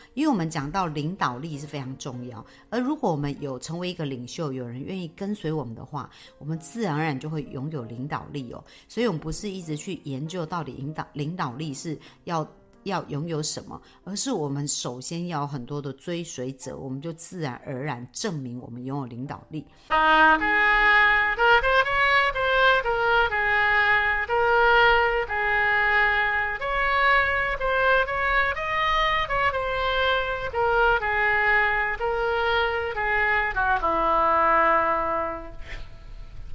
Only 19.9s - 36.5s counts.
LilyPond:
\new Staff \with { instrumentName = "oboe" } { \time 4/4 \tempo 4 = 123 dis'4 gis'2 ais'8 c''8 | cis''4 c''4 ais'4 gis'4~ | gis'4 ais'2 gis'4~ | gis'4.~ gis'16 cis''2 c''16~ |
c''8. cis''4 dis''4. cis''8 c''16~ | c''4.~ c''16 ais'4 gis'4~ gis'16~ | gis'8. ais'2 gis'4~ gis'16 | fis'8 e'2.~ e'8 | }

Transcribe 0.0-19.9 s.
因为我们讲到领导力是非常重要，而如果我们有成为一个领袖，有人愿意跟随我们的话，我们自然而然就会拥有领导力哦。所以，我们不是一直去研究到底领导领导力是要。要拥有什么，而是我们首先要很多的追随者，我们就自然而然证明我们拥有领导力。